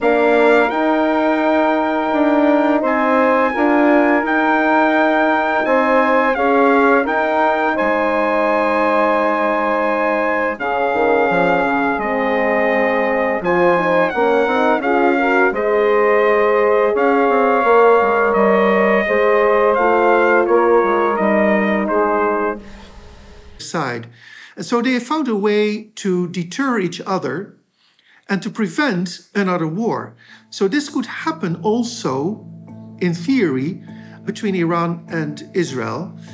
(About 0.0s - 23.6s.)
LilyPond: <<
  \new Staff \with { instrumentName = "trumpet" } { \time 4/4 \tempo 4 = 85 f''4 g''2. | gis''2 g''2 | gis''4 f''4 g''4 gis''4~ | gis''2. f''4~ |
f''4 dis''2 gis''4 | fis''4 f''4 dis''2 | f''2 dis''2 | f''4 cis''4 dis''4 c''4 | }
  \new Staff \with { instrumentName = "saxophone" } { \time 4/4 ais'1 | c''4 ais'2. | c''4 cis''4 ais'4 c''4~ | c''2. gis'4~ |
gis'2. c''4 | ais'4 gis'8 ais'8 c''2 | cis''2. c''4~ | c''4 ais'2 gis'4 | }
  \new Staff \with { instrumentName = "horn" } { \time 4/4 d'4 dis'2.~ | dis'4 f'4 dis'2~ | dis'4 gis'4 dis'2~ | dis'2. cis'4~ |
cis'4 c'2 f'8 dis'8 | cis'8 dis'8 f'8 fis'8 gis'2~ | gis'4 ais'2 gis'4 | f'2 dis'2 | }
  \new Staff \with { instrumentName = "bassoon" } { \time 4/4 ais4 dis'2 d'4 | c'4 d'4 dis'2 | c'4 cis'4 dis'4 gis4~ | gis2. cis8 dis8 |
f8 cis8 gis2 f4 | ais8 c'8 cis'4 gis2 | cis'8 c'8 ais8 gis8 g4 gis4 | a4 ais8 gis8 g4 gis4 | }
>>